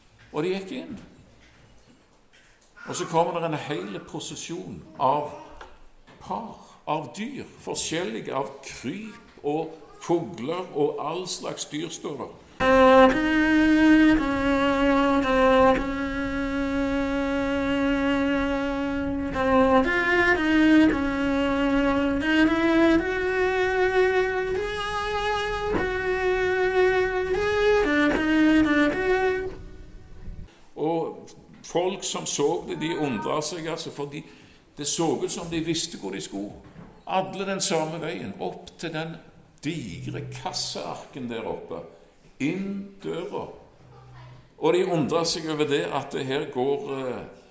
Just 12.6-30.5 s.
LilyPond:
\new Staff \with { instrumentName = "cello" } { \time 4/4 \tempo 4 = 114 c'4 dis'2 cis'4~ | cis'4 c'4 cis'2~ | cis'1~ | cis'8. c'4 f'4 dis'4 cis'16~ |
cis'2~ cis'16 dis'8 e'4 fis'16~ | fis'2~ fis'8. gis'4~ gis'16~ | gis'4 fis'2. | gis'4 d'8 dis'4 d'8 fis'4 | }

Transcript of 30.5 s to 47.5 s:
Og folk som så det, de undra seg, altså, for de, det så ut som de visste hvor de skulle. Alle den samme veien, opp til den digre kassearken der oppe. Inn døra. Og de undrer seg over det at det her går eh,